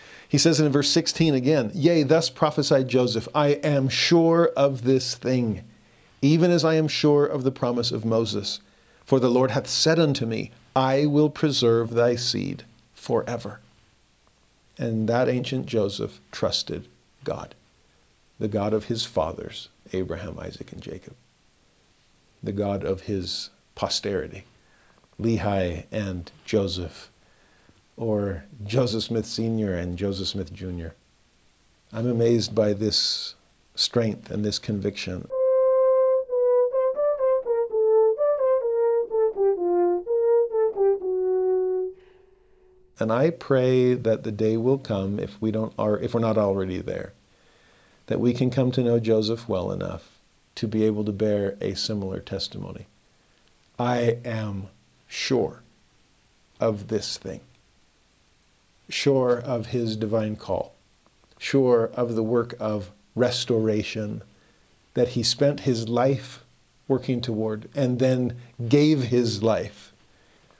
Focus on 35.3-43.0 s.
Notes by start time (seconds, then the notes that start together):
35.30 C5
36.28 B4
36.71 C5
36.94 D5
37.19 C5
37.45 A#4
37.70 A4
38.17 D5
38.39 C5
38.60 A#4
39.10 A4
39.35 G4
39.56 F4
40.06 A#4
40.50 A4
40.76 G4
41.00 F#4